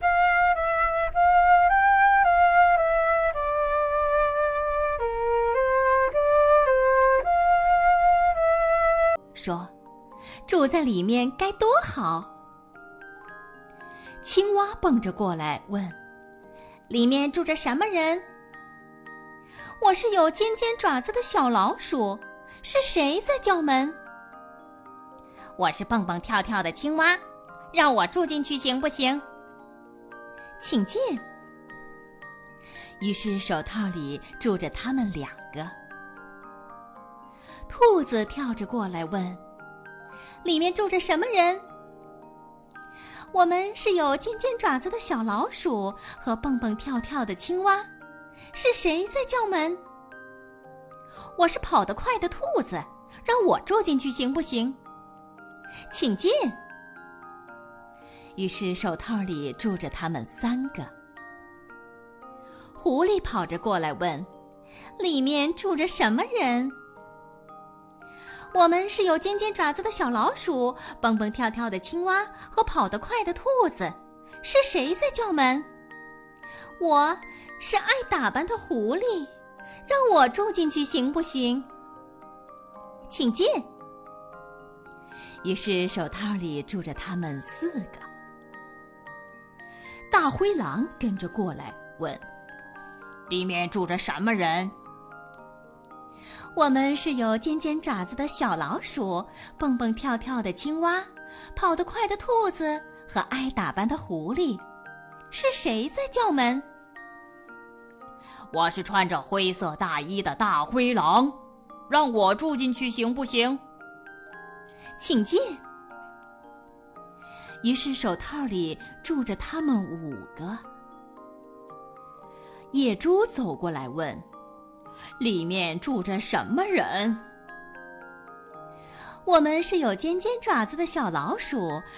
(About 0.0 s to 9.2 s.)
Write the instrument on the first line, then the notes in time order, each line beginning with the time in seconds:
flute
0.01 F5
0.54 E5
1.13 F5
1.69 G5
2.24 F5
2.77 E5
3.33 D5
4.99 A#4
5.54 C5
6.13 D5
6.65 C5
7.23 F5
8.34 E5